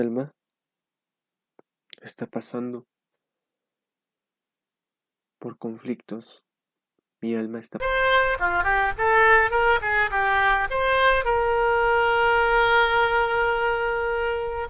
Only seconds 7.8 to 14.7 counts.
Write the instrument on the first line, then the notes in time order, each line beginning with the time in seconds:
oboe
7.80 C5
8.39 F4
8.63 G4
8.97 A4
9.50 A#4
9.81 G#4
10.10 G4
10.70 C5
11.24 A#4